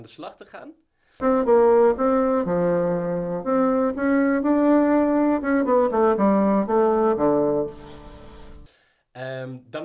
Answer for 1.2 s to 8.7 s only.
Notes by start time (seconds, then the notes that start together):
1.20 C4
1.45 A#3
1.97 C4
2.45 F3
3.43 C4
3.95 C#4
4.42 D4
5.41 C#4
5.64 B3
5.91 A3
6.17 G3
6.66 A3
7.16 D3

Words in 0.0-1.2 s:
de slag te gaan.